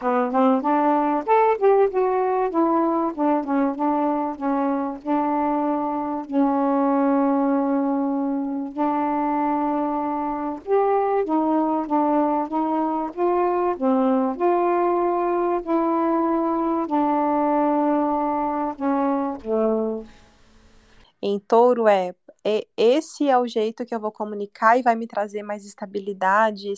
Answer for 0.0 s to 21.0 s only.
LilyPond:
\new Staff \with { instrumentName = "saxophone" } { \time 4/4 \tempo 4 = 96 b8 c'8 d'4 a'8 g'8 fis'4 | e'4 d'8 cis'8 d'4 cis'4 | d'2 cis'2~ | cis'2 d'2~ |
d'4 g'4 dis'4 d'4 | dis'4 f'4 c'4 f'4~ | f'4 e'2 d'4~ | d'2 cis'4 a4 | }